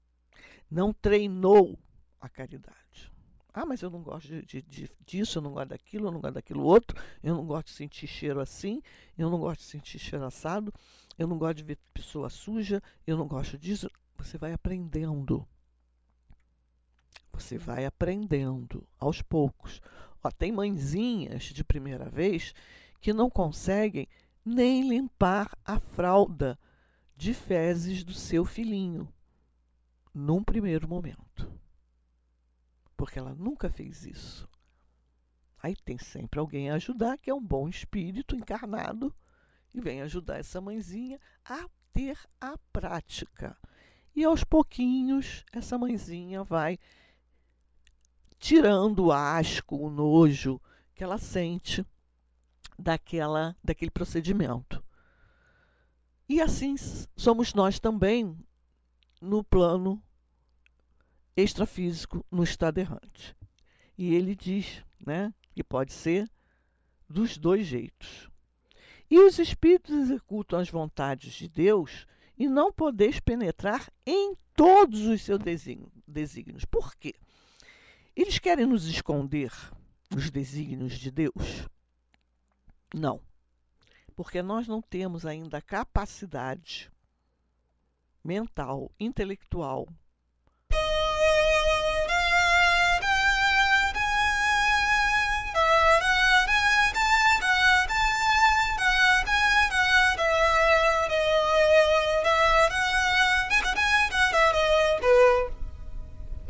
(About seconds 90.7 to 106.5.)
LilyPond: \new Staff \with { instrumentName = "violin" } { \time 4/4 \tempo 4 = 130 dis''2. f''4~ | f''4 g''2 gis''4~ | gis''2~ gis''8 e''4 fis''8~ | fis''8 gis''4 a''4 fis''4 a''8~ |
a''4. fis''4 gis''4 fis''8~ | fis''8 e''2 dis''4.~ | dis''4 e''4 fis''4.~ fis''16 gis''16 | fis''16 gis''8. fis''8 e''8 dis''4 b'4 | }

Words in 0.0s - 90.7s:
Não treinou a caridade. Ah, mas eu não gosto de, de, de, disso, eu não gosto daquilo, eu não gosto daquilo outro, eu não gosto de sentir cheiro assim, eu não gosto de sentir cheiro assado, eu não gosto de ver pessoa suja, eu não gosto disso você vai aprendendo. Você vai aprendendo aos poucos. Ó, tem mãezinhas de primeira vez que não conseguem nem limpar a fralda de fezes do seu filhinho num primeiro momento. Porque ela nunca fez isso. Aí tem sempre alguém a ajudar, que é um bom espírito encarnado, e vem ajudar essa mãezinha a ter a prática. E aos pouquinhos, essa mãezinha vai tirando o asco, o nojo que ela sente daquela, daquele procedimento. E assim somos nós também no plano extrafísico, no estado errante. E ele diz né, que pode ser dos dois jeitos. E os espíritos executam as vontades de Deus e não podeis penetrar em todos os seus desígnios. Por quê? Eles querem nos esconder os desígnios de Deus? Não. Porque nós não temos ainda a capacidade mental, intelectual,